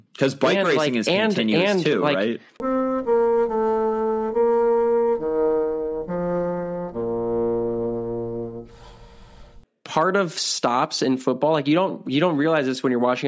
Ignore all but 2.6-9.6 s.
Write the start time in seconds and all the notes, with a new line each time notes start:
2.60 C4
3.05 A#3
3.48 A3
4.33 A#3
5.18 D#3
6.07 F3
6.92 A#2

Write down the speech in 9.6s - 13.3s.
Part of stops in football, like you don't you don't realize this when you're watching